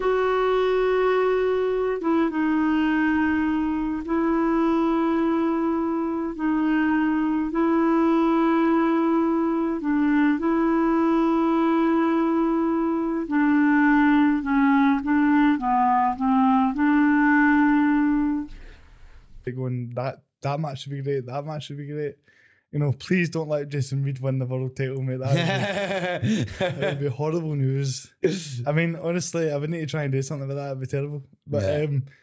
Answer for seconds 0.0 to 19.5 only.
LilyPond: \new Staff \with { instrumentName = "clarinet" } { \time 4/4 \tempo 4 = 104 fis'2.~ fis'8 e'8 | dis'2. e'4~ | e'2. dis'4~ | dis'4 e'2.~ |
e'4 d'4 e'2~ | e'2. d'4~ | d'4 cis'4 d'4 b4 | c'4 d'2. | }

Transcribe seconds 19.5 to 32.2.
it going that that match should be great, that match should be great. You know, please don't let Jason Reed win the world title, mate. That would be, that would be horrible news. I mean, honestly, I would need to try and do something with that. It'd be terrible. But Yeah. um,